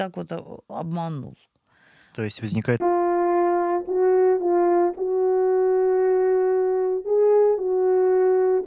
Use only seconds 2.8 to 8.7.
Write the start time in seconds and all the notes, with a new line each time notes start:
2.80 F4
3.87 F#4
4.40 F4
4.96 F#4
7.05 G#4
7.57 F#4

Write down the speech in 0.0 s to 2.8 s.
так вот обманул. То есть возникает